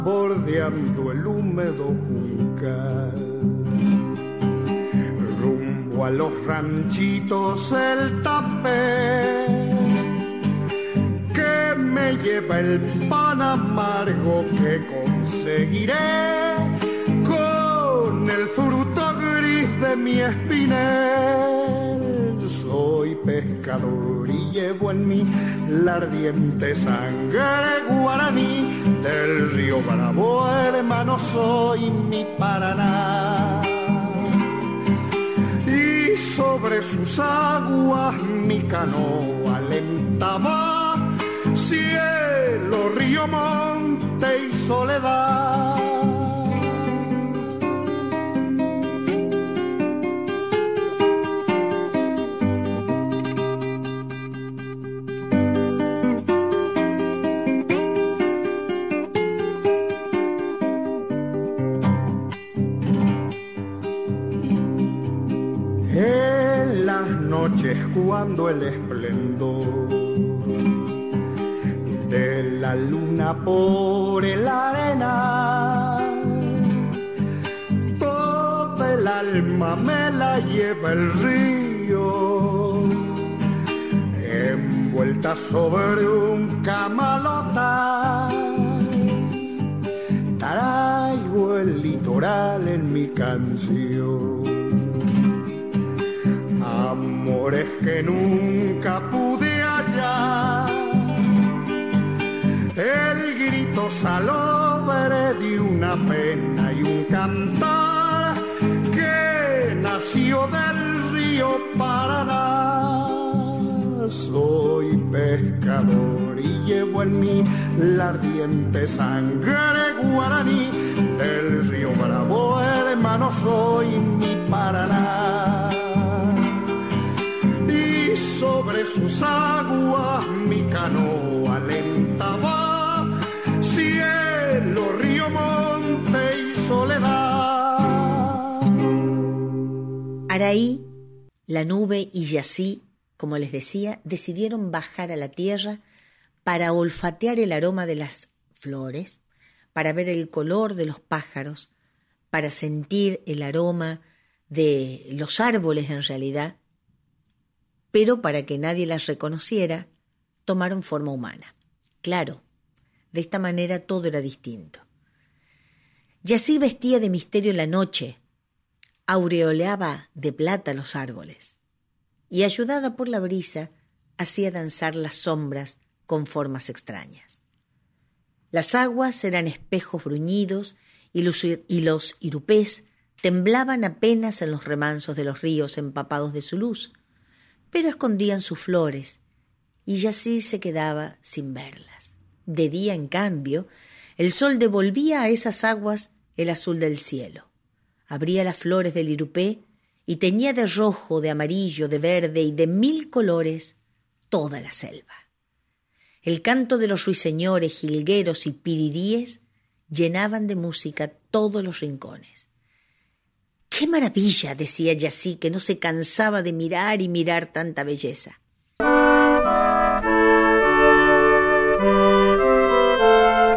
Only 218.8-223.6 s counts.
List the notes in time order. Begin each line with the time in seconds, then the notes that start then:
218.80 B3 D4 F#4 D5
219.41 G#3 B3 E4
220.01 A3 E4 A4 C#5
220.60 D3 F#4 D5
221.77 G3 G4 B4
222.37 C4 C5 E5
222.68 B3
222.96 A3 A4 F5